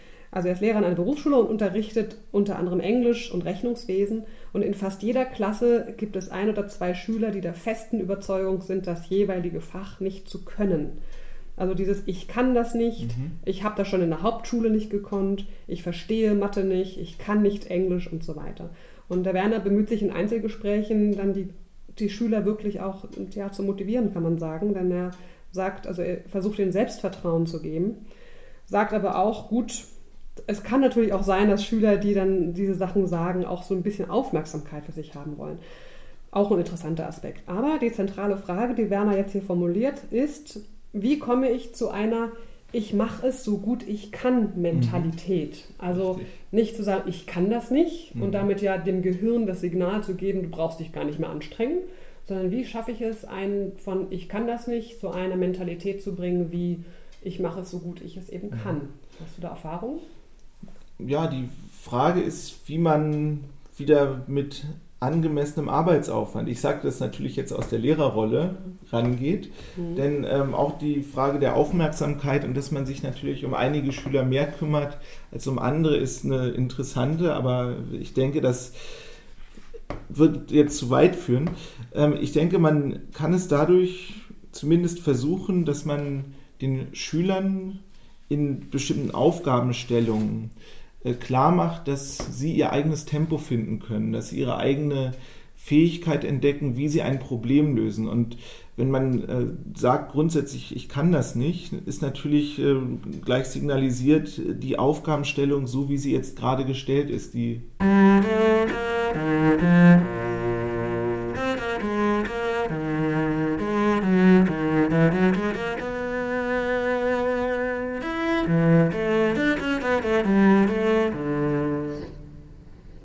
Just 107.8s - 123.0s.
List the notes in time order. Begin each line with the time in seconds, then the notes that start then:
107.80 G3
108.22 A3
108.71 A#3
109.15 D#3
109.60 F3
110.02 A#2
111.36 C4
111.57 A#3
111.81 G#3
112.26 A#3
112.69 D#3
113.58 G#3
114.02 F#3
114.48 D#3
114.90 E3
115.12 F#3
115.35 G#3
115.55 A#3
115.79 B3
118.01 E4
118.47 E3
118.92 A3
119.36 D4
119.59 C#4
119.81 B3
120.03 A3
120.24 G3
120.68 A3
121.12 D3